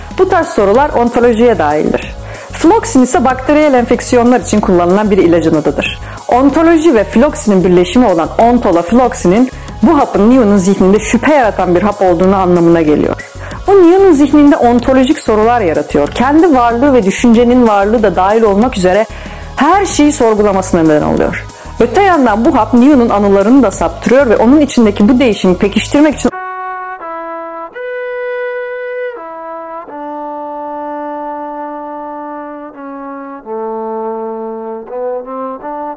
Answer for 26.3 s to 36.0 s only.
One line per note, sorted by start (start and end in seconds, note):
26.31 26.99 F#4
26.99 27.71 E4
27.74 29.15 B4
29.15 29.87 E4
29.88 32.73 D4
32.73 33.43 C#4
33.43 34.86 A3
34.88 35.24 B3
35.24 35.59 C4
35.61 35.97 D4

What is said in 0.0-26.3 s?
Bu tarz sorular ontolojiye dahildir. Floxin ise bakteriyel enfeksiyonlar için kullanılan bir ilacın adıdır. Ontoloji ve floksinin birleşimi olan ontolofloksinin bu hapın Neo'nun zihninde şüphe yaratan bir hap olduğunu anlamına geliyor. Bu Neo'nun zihninde ontolojik sorular yaratıyor. Kendi varlığı ve düşüncenin varlığı da dahil olmak üzere her şeyi sorgulamasına neden oluyor. Öte yandan bu hap Neo'nun anılarını da saptırıyor ve onun içindeki bu değişimi pekiştirmek için